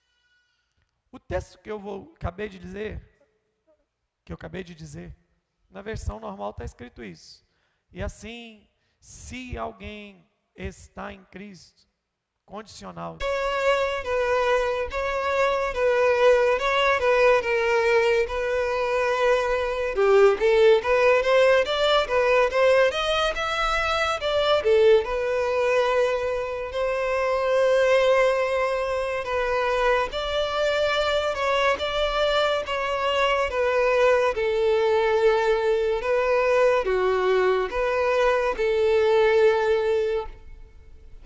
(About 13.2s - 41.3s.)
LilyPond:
\new Staff \with { instrumentName = "violin" } { \time 4/4 \tempo 4 = 71 cis''4 b'4 cis''4 b'4 | cis''8 b'8 ais'4 b'2 | g'8 a'8 b'8 c''8 d''8 b'8 c''8 dis''8 | e''4 d''8 a'8 b'2 |
c''2. b'4 | d''4. cis''8 d''4 cis''4 | b'4 a'2 b'4 | fis'4 b'4 a'2 | }